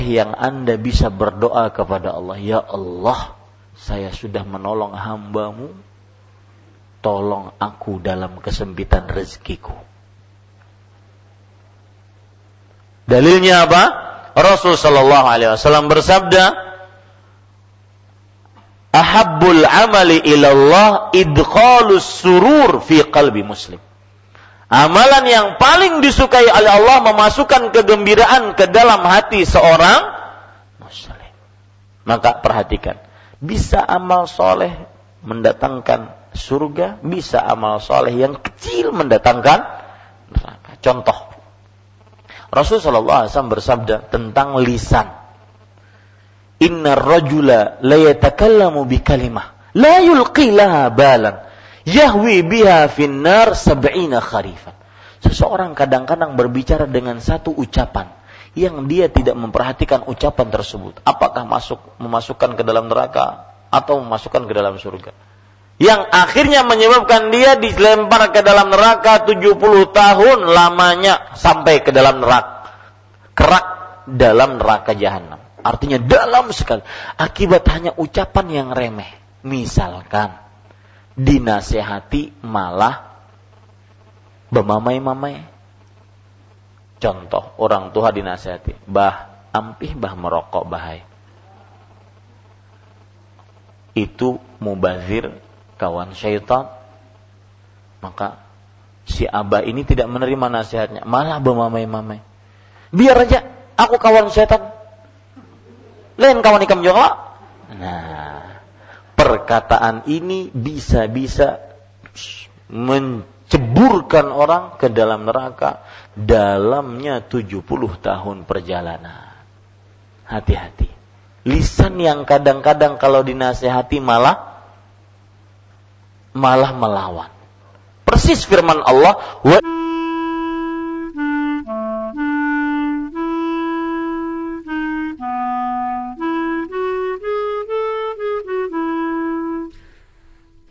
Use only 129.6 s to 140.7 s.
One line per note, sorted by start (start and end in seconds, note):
129.60 131.11 E4
131.13 131.64 D4
131.64 132.13 A3
132.13 133.11 D4
133.11 134.63 E4
134.64 135.14 D#4
135.18 136.16 B3
136.16 136.67 E4
136.68 137.18 F#4
137.20 137.66 G#4
137.66 138.16 A4
138.16 138.41 G#4
138.44 138.69 F#4
138.69 139.70 E4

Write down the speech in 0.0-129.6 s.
yang anda bisa berdoa kepada Allah. Ya Allah, saya sudah menolong hambamu, tolong aku dalam kesempitan rezekiku. Dalilnya apa? Rasul Shallallahu Alaihi Wasallam bersabda, ahabbul amali ilallah idkhalus surur fi qalbi muslim. Amalan yang paling disukai oleh Allah memasukkan kegembiraan ke dalam hati seorang muslim. Maka perhatikan, bisa amal soleh mendatangkan surga, bisa amal soleh yang kecil mendatangkan neraka. Contoh, Rasulullah SAW bersabda tentang lisan. Inna rajula la yatakallamu bi kalimah la yulqi laha balan yahwi biha finnar sab'ina kharifan. Seseorang kadang-kadang berbicara dengan satu ucapan yang dia tidak memperhatikan ucapan tersebut. Apakah masuk memasukkan ke dalam neraka atau memasukkan ke dalam surga. Yang akhirnya menyebabkan dia dilempar ke dalam neraka 70 tahun lamanya sampai ke dalam neraka. Kerak dalam neraka jahanam. Artinya dalam sekali. Akibat hanya ucapan yang remeh. Misalkan dinasehati malah bermamai-mamai. Contoh, orang tua dinasehati, bah ampih bah merokok bahaya. Itu mubazir kawan syaitan. Maka si abah ini tidak menerima nasihatnya, malah bermamai-mamai. Biar aja aku kawan syaitan. Lain kawan ikam juga. Nah, perkataan ini bisa-bisa menceburkan orang ke dalam neraka dalamnya 70 tahun perjalanan. Hati-hati. Lisan yang kadang-kadang kalau dinasehati malah malah melawan. Persis firman Allah, "Wa